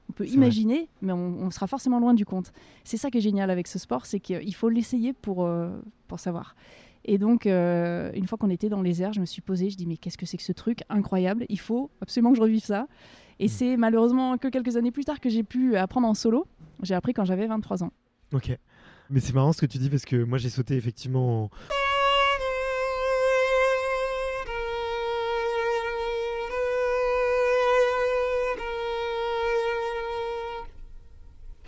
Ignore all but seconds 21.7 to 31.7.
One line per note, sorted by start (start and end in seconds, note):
21.70 22.38 C#5
22.38 24.45 C5
24.46 26.49 A#4
26.49 28.56 B4
28.58 30.65 A#4